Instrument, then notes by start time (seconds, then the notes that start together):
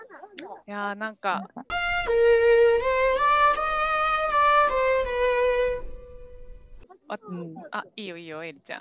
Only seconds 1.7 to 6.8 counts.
viola
1.70 F5
2.06 A#4
2.81 C5
3.17 D5
3.55 D#5
4.30 D5
4.69 C5
5.05 B4